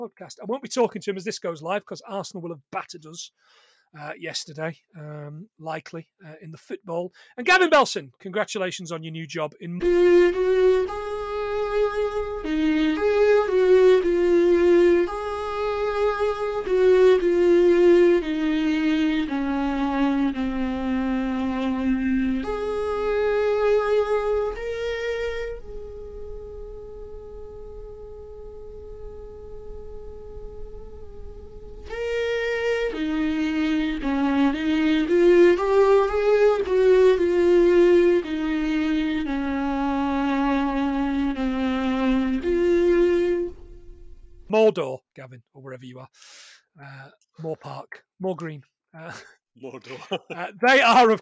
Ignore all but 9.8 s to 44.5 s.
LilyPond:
\new Staff \with { instrumentName = "viola" } { \time 4/4 \tempo 4 = 57 f'8 fis'8 gis'4. dis'8 gis'8 fis'8 | f'4 gis'4. fis'8 f'4 | dis'4 cis'4 c'2 | gis'2 ais'4 gis'4~ |
gis'1~ | gis'4 ais'4 dis'4 cis'8 dis'8 | f'8 g'8 gis'8 fis'8 f'4 dis'4 | cis'2 c'4 f'4 | }